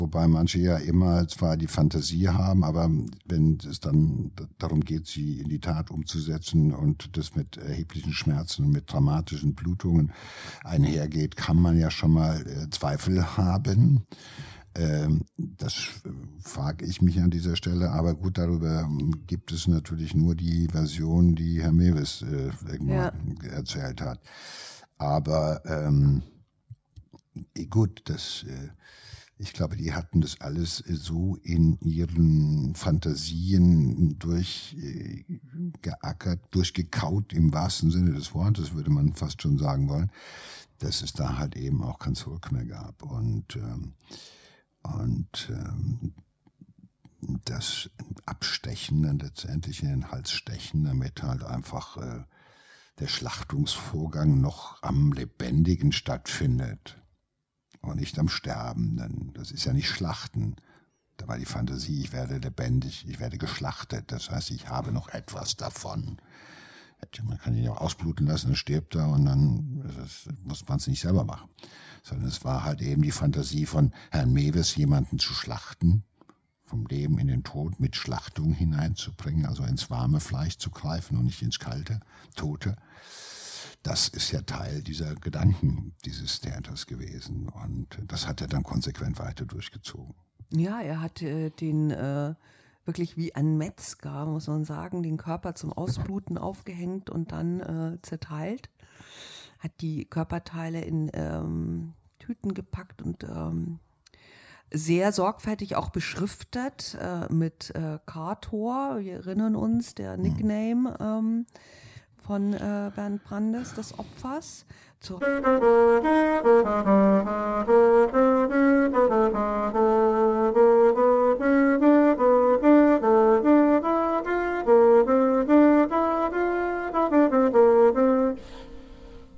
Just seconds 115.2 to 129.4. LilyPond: \new Staff \with { instrumentName = "bassoon" } { \time 4/4 \tempo 4 = 146 cis'8 c'8 ais4 dis'4 ais8 gis8 | g4 gis4 ais4 c'4 | cis'4 b8 a8 gis4 a4~ | a4 ais4 b4 cis'4 |
d'4 b4 d'4 a4 | d'4 e'4 f'4 ais4 | c'4 d'4 e'4 f'4~ | f'8 e'8 d'8 c'8 ais4 c'4 | }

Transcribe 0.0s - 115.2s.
wobei manche ja immer zwar die Fantasie haben, aber wenn es dann darum geht, sie in die Tat umzusetzen und das mit erheblichen Schmerzen mit dramatischen Blutungen einhergeht, kann man ja schon mal äh, Zweifel haben. Ähm, das frage ich mich an dieser Stelle, aber gut, darüber gibt es natürlich nur die Version, die Herr Mewes äh, ja. erzählt hat. Aber ähm, gut, das äh, ich glaube, die hatten das alles so in ihren Fantasien durchgeackert, durchgekaut im wahrsten Sinne des Wortes, würde man fast schon sagen wollen, dass es da halt eben auch kein Zurück mehr gab. Und, ähm, und ähm, das Abstechen dann letztendlich in den Hals stechen, damit halt einfach äh, der Schlachtungsvorgang noch am Lebendigen stattfindet und nicht am Sterbenden. Das ist ja nicht Schlachten. Da war die Fantasie, ich werde lebendig, ich werde geschlachtet. Das heißt, ich habe noch etwas davon. Man kann ihn ja auch ausbluten lassen, dann stirbt er und dann das muss man es nicht selber machen. Sondern es war halt eben die Fantasie von Herrn Mewes, jemanden zu schlachten, vom Leben in den Tod mit Schlachtung hineinzubringen, also ins warme Fleisch zu greifen und nicht ins kalte, tote das ist ja Teil dieser Gedanken dieses Theaters gewesen. Und das hat er dann konsequent weiter durchgezogen. Ja, er hat äh, den äh, wirklich wie ein Metzger, muss man sagen, den Körper zum Ausbluten aufgehängt und dann äh, zerteilt. Hat die Körperteile in ähm, Tüten gepackt und ähm, sehr sorgfältig auch beschriftet äh, mit äh, Kator. Wir erinnern uns, der hm. Nickname ähm, von äh, Bernd Brandes, des Opfers. So